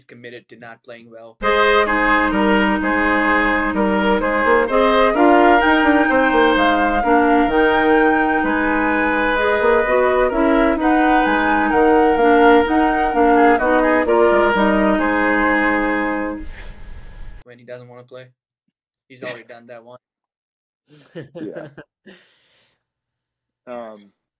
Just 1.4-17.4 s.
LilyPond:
<<
  \new Staff \with { instrumentName = "flute" } { \time 4/4 \tempo 4 = 128 dis''4 c''4 ais'4 c''4~ | c''4 ais'4 c''4 dis''4 | f''4 g''2 f''4~ | f''4 g''2 gis''4~ |
gis''4 dis''2 e''4 | fis''4 gis''4 fis''4 f''4 | fis''4 f''4 dis''4 d''4 | dis''4 c''2. | }
  \new Staff \with { instrumentName = "oboe" } { \time 4/4 c''4 gis'4 ais'4 gis'4~ | gis'4 ais'4 gis'4 c''4 | ais'2 c''2 | ais'2. b'4~ |
b'2. ais'4 | b'2 ais'2~ | ais'4. gis'8 fis'8 gis'8 ais'4~ | ais'4 gis'2. | }
  \new Staff \with { instrumentName = "clarinet" } { \time 4/4 gis'4 dis'2.~ | dis'2. gis'4 | f'4 dis'2. | d'4 dis'2.~ |
dis'4 gis'4 fis'4 e'4 | dis'2. d'4 | dis'4 d'4 dis'4 f'4 | dis'1 | }
  \new Staff \with { instrumentName = "bassoon" } { \time 4/4 gis2 g4 gis4~ | gis4 g4 gis8 ais8 c'4 | d'4 dis'8 d'8 c'8 ais8 gis4 | ais4 dis2 gis4~ |
gis4. ais8 b4 cis'4 | dis'4 gis4 dis4 ais4 | dis'4 ais4 b4 ais8 gis8 | g4 gis2. | }
>>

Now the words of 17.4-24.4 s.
when he doesn't want to play. He's already done that one. yeah. Um,